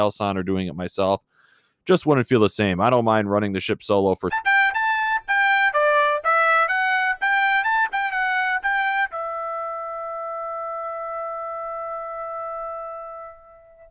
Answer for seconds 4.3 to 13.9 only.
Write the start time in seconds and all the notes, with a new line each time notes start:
4.30 A5
4.44 G5
4.73 A5
5.27 G5
5.73 D5
6.24 E5
6.67 F#5
7.20 G5
7.64 A5
7.91 G5
8.11 F#5
8.62 G5
9.10 E5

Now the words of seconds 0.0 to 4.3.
else on or doing it myself just wouldn't feel the same. I don't mind running the ship solo for